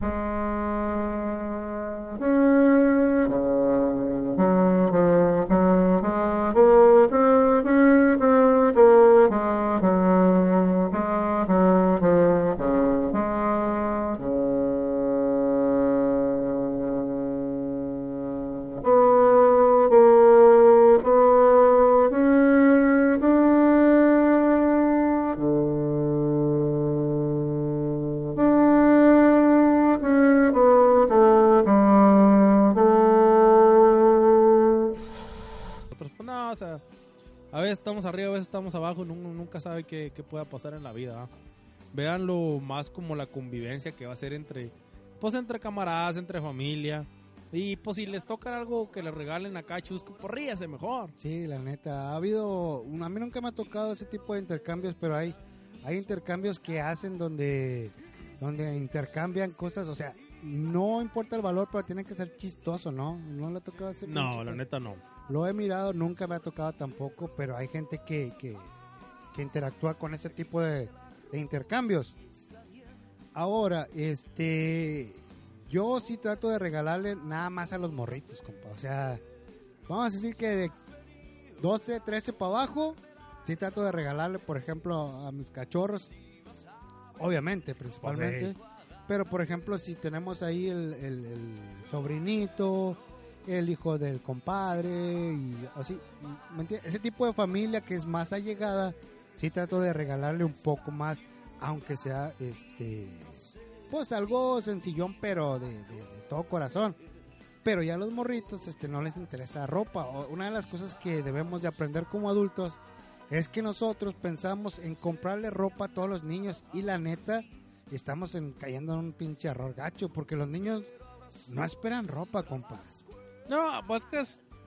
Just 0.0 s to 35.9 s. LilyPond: \new Staff \with { instrumentName = "bassoon" } { \time 4/4 \tempo 4 = 55 gis2 cis'4 cis4 | fis8 f8 fis8 gis8 ais8 c'8 cis'8 c'8 | ais8 gis8 fis4 gis8 fis8 f8 cis8 | gis4 cis2.~ |
cis4~ cis16 b4 ais4 b8.~ | b16 cis'4 d'2 d8.~ | d2 d'4. cis'8 | b8 a8 g4 a2 | }